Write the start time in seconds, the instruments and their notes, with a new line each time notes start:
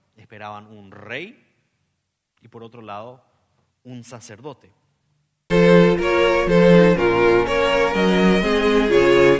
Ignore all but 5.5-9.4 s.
5.50 cello F3, viola F4, violin A4 C5
5.98 cello A#3, violin A#4 C#5
6.46 cello F3, violin A4 C5
6.73 viola D#4
6.95 cello A#2, viola C#4, violin F4 A#4
7.46 cello A#3, violin A#4 C#5
7.93 cello F#3, violin D#5
8.41 cello G#3, viola C4, violin G#4
8.89 cello C#3, viola F4, violin C#5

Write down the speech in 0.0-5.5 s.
Esperaban un rey y por otro lado un sacerdote.